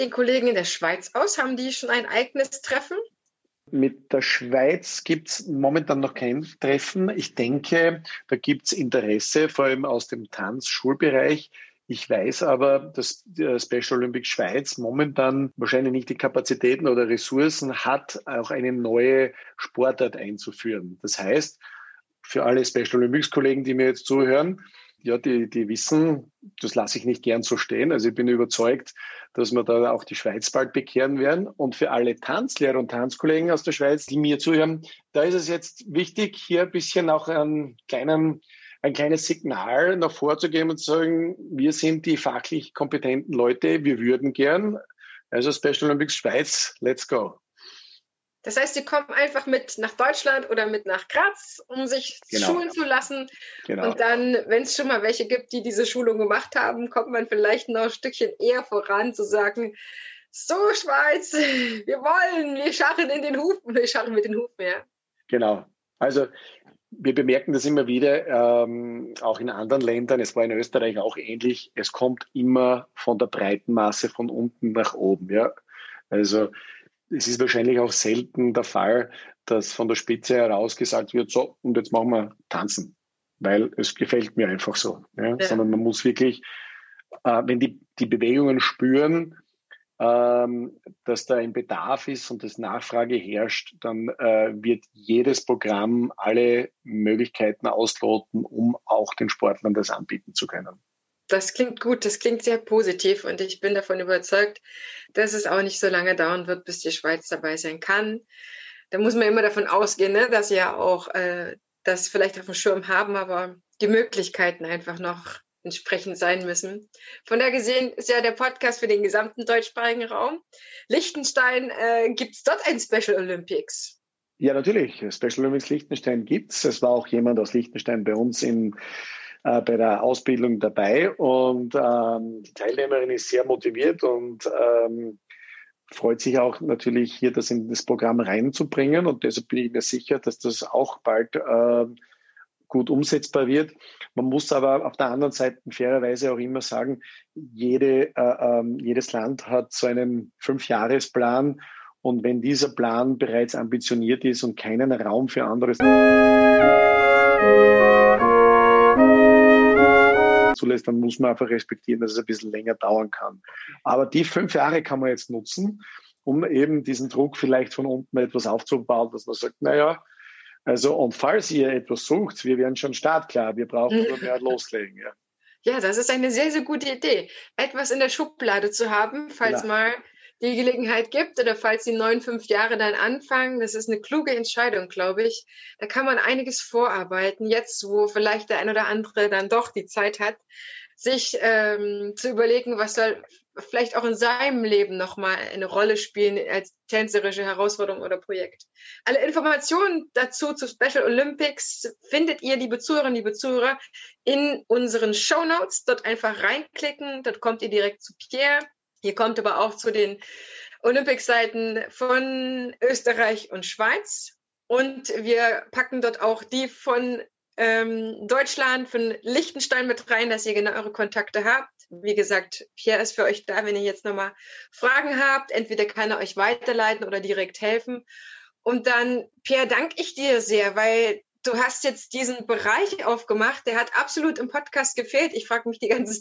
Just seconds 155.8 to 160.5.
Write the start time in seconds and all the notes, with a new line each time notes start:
155.80 C4 G#4 D#5 G#5
156.60 C#4 F5
156.99 C#5
157.38 G#3 C5 D#5
157.79 F#4
158.18 A#3 F4 A#4 C#5
158.95 C4 D#4 G#4 D#5
159.74 C#4 F5
160.13 D#4 F#5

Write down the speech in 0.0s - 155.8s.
den Kollegen in der Schweiz aus? Haben die schon ein eigenes Treffen? Mit der Schweiz gibt es momentan noch kein Treffen. Ich denke, da gibt es Interesse, vor allem aus dem Tanzschulbereich. Ich weiß aber, dass Special Olympics Schweiz momentan wahrscheinlich nicht die Kapazitäten oder Ressourcen hat, auch eine neue Sportart einzuführen. Das heißt, für alle Special Olympics Kollegen, die mir jetzt zuhören, ja, die, die wissen, das lasse ich nicht gern so stehen. Also ich bin überzeugt, dass wir da auch die Schweiz bald bekehren werden. Und für alle Tanzlehrer und Tanzkollegen aus der Schweiz, die mir zuhören, da ist es jetzt wichtig, hier ein bisschen auch einen kleinen, ein kleines Signal nach vorzugeben und zu sagen, wir sind die fachlich kompetenten Leute, wir würden gern. Also Special Olympics Schweiz, let's go. Das heißt, die kommen einfach mit nach Deutschland oder mit nach Graz, um sich genau. schulen zu lassen. Genau. Und dann, wenn es schon mal welche gibt, die diese Schulung gemacht haben, kommt man vielleicht noch ein Stückchen eher voran zu sagen, so Schweiz, wir wollen, wir scharren in den Hufen, wir scharren mit den Hufen, ja. Genau. Also wir bemerken das immer wieder, ähm, auch in anderen Ländern, es war in Österreich auch ähnlich, es kommt immer von der breiten Masse von unten nach oben. Ja? Also es ist wahrscheinlich auch selten der Fall, dass von der Spitze heraus gesagt wird, so, und jetzt machen wir tanzen, weil es gefällt mir einfach so. Ja? Ja. Sondern man muss wirklich, äh, wenn die, die Bewegungen spüren, dass da ein Bedarf ist und das Nachfrage herrscht, dann äh, wird jedes Programm alle Möglichkeiten ausloten, um auch den Sportlern das anbieten zu können das klingt gut, das klingt sehr positiv und ich bin davon überzeugt, dass es auch nicht so lange dauern wird, bis die Schweiz dabei sein kann. Da muss man immer davon ausgehen, ne, dass sie ja auch äh, das vielleicht auf dem Schirm haben, aber die Möglichkeiten einfach noch entsprechend sein müssen. Von da gesehen ist ja der Podcast für den gesamten deutschsprachigen Raum. Liechtenstein, äh, gibt es dort ein Special Olympics? Ja, natürlich. Special Olympics Liechtenstein gibt's. Es war auch jemand aus Liechtenstein bei uns in äh, bei der Ausbildung dabei und ähm, die Teilnehmerin ist sehr motiviert und ähm, freut sich auch natürlich hier das in das Programm reinzubringen und deshalb bin ich mir sicher, dass das auch bald äh, gut umsetzbar wird. Man muss aber auf der anderen Seite fairerweise auch immer sagen, jede, äh, äh, jedes Land hat so einen Fünfjahresplan und wenn dieser Plan bereits ambitioniert ist und keinen Raum für anderes